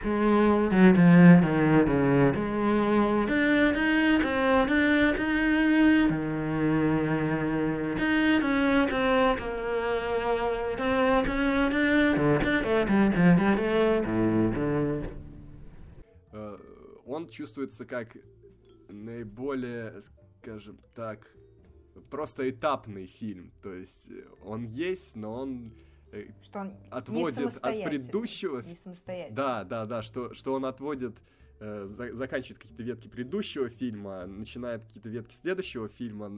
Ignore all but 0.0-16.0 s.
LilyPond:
\new Staff \with { instrumentName = "cello" } { \time 4/4 \tempo 4 = 128 gis4. fis8 f4 dis4 | cis4 gis2 d'4 | dis'4 c'4 d'4 dis'4~ | dis'4 dis2.~ |
dis4 dis'4 cis'4 c'4 | ais2. c'4 | cis'4 d'4 d8 d'8 a8 g8 | f8 g8 a4 a,4 d4 | }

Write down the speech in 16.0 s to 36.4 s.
э, он чувствуется как наиболее, скажем так, просто этапный фильм. То есть э, он есть, но он э, что он отводит не от предыдущего Не самостоятельно. Да, да, да, что, что он отводит, э, за- заканчивает какие-то ветки предыдущего фильма, начинает какие-то ветки следующего фильма,